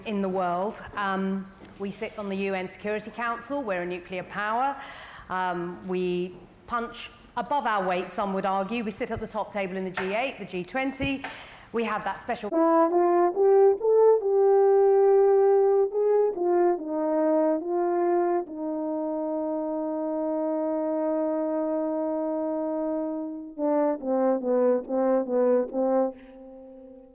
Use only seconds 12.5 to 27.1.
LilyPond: \new Staff \with { instrumentName = "horn" } { \time 4/4 \tempo 4 = 141 e'4 f'4 g'4 a'4 | g'1 | gis'4 f'4 dis'2 | f'2 dis'2~ |
dis'1~ | dis'1~ | dis'2 d'4 c'4 | b4 c'4 b4 c'4 | }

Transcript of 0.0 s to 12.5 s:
in the world. Um, we sit on the UN Security Council, we're a nuclear power. Um, we punch above our weight, some would argue. We sit at the top table in the G8, the G20. We have that special